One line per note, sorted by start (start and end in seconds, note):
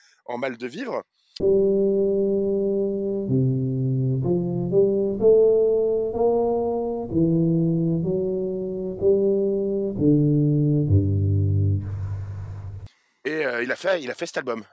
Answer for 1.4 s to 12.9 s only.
1.40 3.28 G3
3.28 4.23 C3
4.24 4.71 F3
4.71 5.18 G3
5.20 6.13 A3
6.13 7.08 A#3
7.11 8.02 E3
8.02 8.98 F#3
9.00 9.95 G3
9.98 10.88 D3
10.88 11.83 G2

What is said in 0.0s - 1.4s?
en mal de vivre.